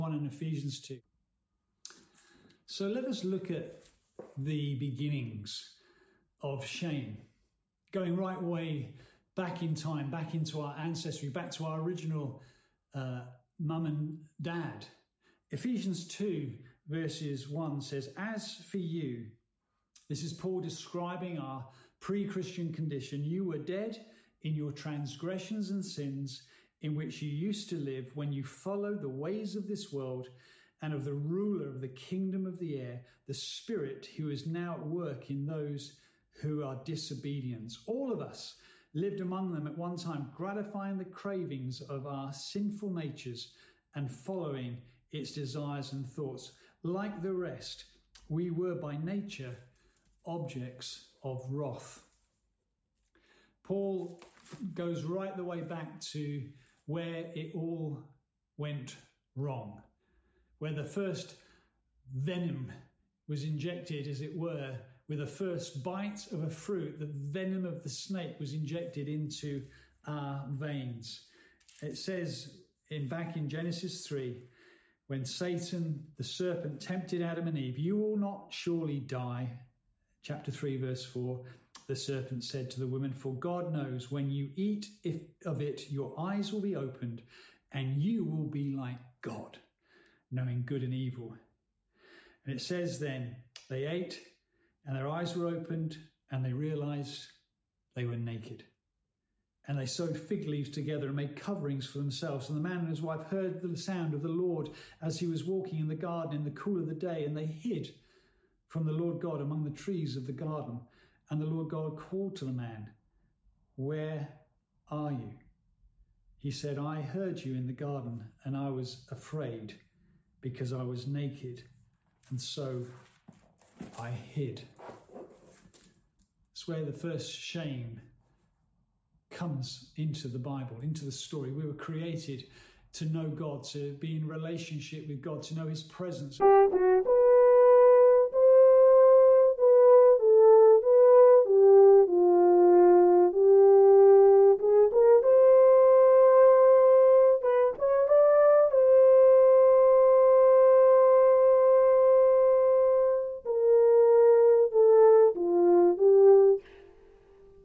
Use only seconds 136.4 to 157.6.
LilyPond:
\new Staff \with { instrumentName = "horn" } { \time 4/4 \tempo 4 = 95 g'8 fis'8 b'2 c''4~ | c''4 b'4 a'4 b'4 | g'4 f'2 g'4~ | g'4 gis'8 ais'8 c''2~ |
c''4. b'8 cis''8 d''4 c''8~ | c''1~ | c''2. ais'4~ | ais'4 a'4 f'4 g'4 | }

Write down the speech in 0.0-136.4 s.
1 and Ephesians 2. So let us look at the beginnings of shame, going right way back in time, back into our ancestry, back to our original uh, mum and dad. Ephesians 2, verses 1 says, As for you, this is Paul describing our pre Christian condition. You were dead in your transgressions and sins in which you used to live when you followed the ways of this world and of the ruler of the kingdom of the air, the Spirit who is now at work in those who are disobedient. All of us lived among them at one time, gratifying the cravings of our sinful natures and following its desires and thoughts. Like the rest, we were by nature objects of wrath. Paul goes right the way back to where it all went wrong, where the first venom was injected, as it were, with the first bite of a fruit, the venom of the snake was injected into our veins. It says in back in Genesis 3 when Satan, the serpent, tempted Adam and Eve, You will not surely die. Chapter 3, verse 4 The serpent said to the woman, For God knows when you eat of it, your eyes will be opened, and you will be like God, knowing good and evil. And it says then, They ate, and their eyes were opened, and they realized they were naked and they sewed fig leaves together and made coverings for themselves. And the man and his wife heard the sound of the Lord as he was walking in the garden in the cool of the day, and they hid from the Lord God among the trees of the garden. And the Lord God called to the man, Where are you? He said, I heard you in the garden, and I was afraid because I was naked, and so I hid. It's where the first shame comes into the Bible, into the story. We were created to know God, to be in relationship with God, to know His presence